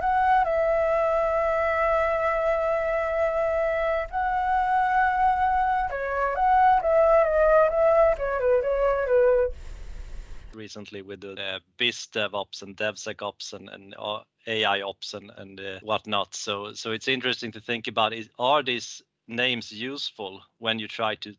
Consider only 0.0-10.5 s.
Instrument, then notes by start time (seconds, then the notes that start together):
flute
0.00 F#5
0.44 E5
4.10 F#5
5.90 C#5
6.35 F#5
6.81 E5
7.24 D#5
7.69 E5
8.18 C#5
8.39 B4
8.62 C#5
9.06 B4